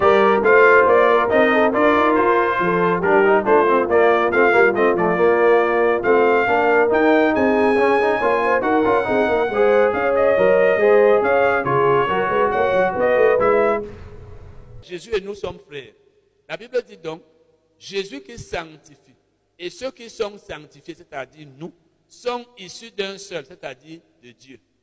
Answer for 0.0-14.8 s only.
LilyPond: <<
  \new Staff \with { instrumentName = "trumpet" } { \time 4/4 \tempo 4 = 139 d''4 f''4 d''4 dis''4 | d''4 c''2 ais'4 | c''4 d''4 f''4 dis''8 d''8~ | d''2 f''2 |
g''4 gis''2. | fis''2. f''8 dis''8~ | dis''2 f''4 cis''4~ | cis''4 fis''4 dis''4 e''4 | }
  \new Staff \with { instrumentName = "horn" } { \time 4/4 ais'4 c''4. ais'4 a'8 | ais'2 a'4 g'4 | f'1~ | f'2. ais'4~ |
ais'4 gis'2 cis''8 c''8 | ais'4 gis'8 ais'8 c''4 cis''4~ | cis''4 c''4 cis''4 gis'4 | ais'8 b'8 cis''4 b'2 | }
  \new Staff \with { instrumentName = "trombone" } { \time 4/4 g'4 f'2 dis'4 | f'2. d'8 dis'8 | d'8 c'8 ais4 c'8 ais8 c'8 a8 | ais2 c'4 d'4 |
dis'2 cis'8 dis'8 f'4 | fis'8 f'8 dis'4 gis'2 | ais'4 gis'2 f'4 | fis'2. e'4 | }
  \new Staff \with { instrumentName = "tuba" } { \time 4/4 g4 a4 ais4 c'4 | d'8 dis'8 f'4 f4 g4 | a4 ais4 a8 g8 a8 f8 | ais2 a4 ais4 |
dis'4 c'4 cis'4 ais4 | dis'8 cis'8 c'8 ais8 gis4 cis'4 | fis4 gis4 cis'4 cis4 | fis8 gis8 ais8 fis8 b8 a8 gis4 | }
>>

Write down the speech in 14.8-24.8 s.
Jésus et nous sommes frères. La Bible dit donc, Jésus qui sanctifie. Et ceux qui sont sanctifiés, c'est-à-dire nous, sont issus d'un seul, c'est-à-dire de Dieu.